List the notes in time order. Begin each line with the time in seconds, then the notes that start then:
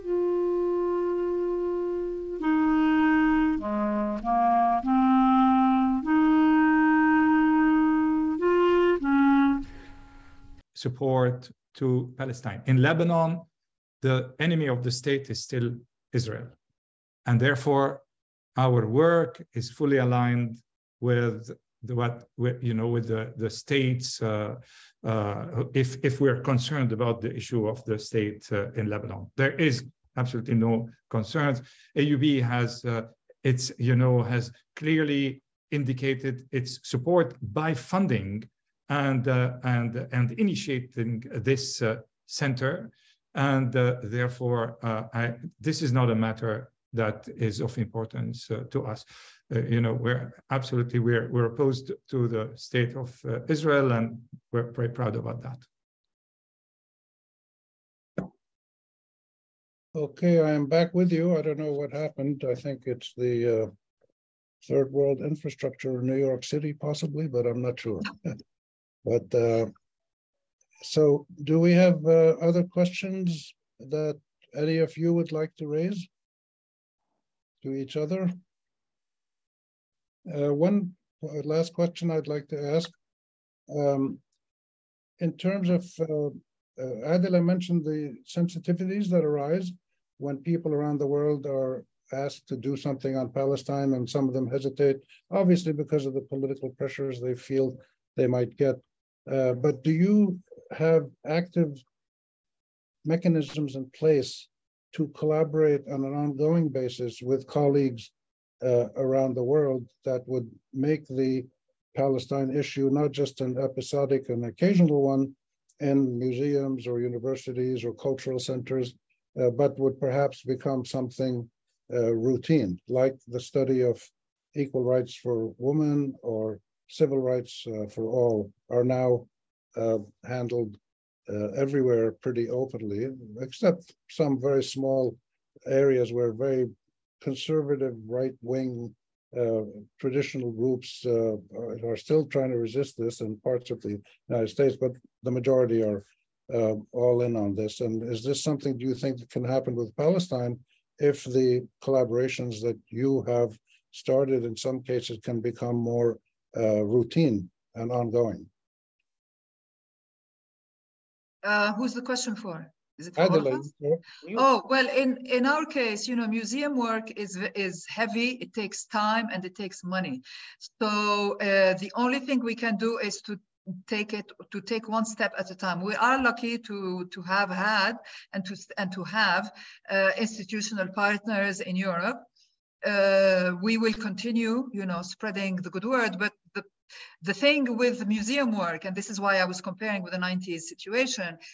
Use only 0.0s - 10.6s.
0.00 F4
2.40 D#4
3.58 G#3
4.22 A#3
4.82 C4
6.02 D#4
8.38 F4
8.99 C#4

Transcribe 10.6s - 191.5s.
support to Palestine. In Lebanon, the enemy of the state is still Israel. And therefore, our work is fully aligned with what you know with the the states uh, uh, if if we're concerned about the issue of the state uh, in Lebanon. There is absolutely no concerns. AUB has uh, its, you know, has clearly indicated its support by funding and uh, and and initiating this uh, center, and therefore, I, this is not a matter that is of importance uh, to us. you know, we're absolutely we're we're opposed to the state of Israel, and we're very proud about that. Okay, I am back with you. I don't know what happened. I think it's the uh, third world infrastructure in New York City, possibly, but I'm not sure. but uh, so, do we have uh, other questions that any of you would like to raise to each other? Uh, one uh, last question I'd like to ask. Um, in terms of, uh, uh, Adila mentioned the sensitivities that arise when people around the world are asked to do something on Palestine and some of them hesitate, obviously because of the political pressures they feel they might get. Uh, but do you have active mechanisms in place to collaborate on an ongoing basis with colleagues uh, around the world that would make the Palestine issue not just an episodic and occasional one in museums or universities or cultural centers, uh, but would perhaps become something uh, routine, like the study of equal rights for women or civil rights uh, for all are now uh, handled uh, everywhere pretty openly, except some very small areas where very conservative right-wing uh, traditional groups uh, are, are, still trying to resist this in parts of the United States, but the majority are uh, all in on this. And is this something do you think that can happen with Palestine if the collaborations that you have started in some cases can become more uh, routine and ongoing? Uh, who's the question for? Is it for Adila, Oh, well, in, in our case, you know, museum work is, is heavy, it takes time and it takes money. So uh, the only thing we can do is to take it to take one step at a time. We are lucky to to have had and to and to have uh, institutional partners in europe. Uh, we will continue you know spreading the good word but the thing with museum work, and this is why I was comparing with the 90s situation,